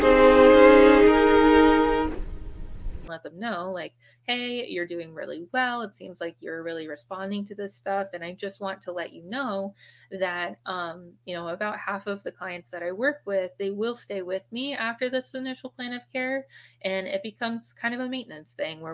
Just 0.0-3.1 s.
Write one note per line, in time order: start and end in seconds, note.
0.00 0.53 C4
0.00 2.04 D#4
0.00 2.03 G#4
0.00 1.03 C5
0.53 1.04 C#4
1.05 2.07 D#4
1.05 2.08 A#4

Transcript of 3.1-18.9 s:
let them know, like, hey, you're doing really well. It seems like you're really responding to this stuff. And I just want to let you know that, um, you know, about half of the clients that I work with, they will stay with me after this initial plan of care. And it becomes kind of a maintenance thing where